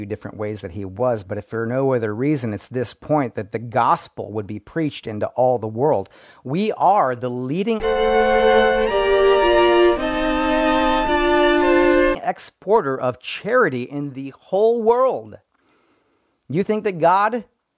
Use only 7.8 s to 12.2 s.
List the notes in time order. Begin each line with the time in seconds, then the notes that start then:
7.80 A3 A4 C5 F#5
8.86 A#3 G4 D5 A#5
9.42 F4
9.96 C4 D#4 D#5 A5
11.06 D4 F4 D5
11.61 C5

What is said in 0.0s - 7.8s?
different ways that he was. But if for no other reason, it's this point that the gospel would be preached into all the world. We are the leading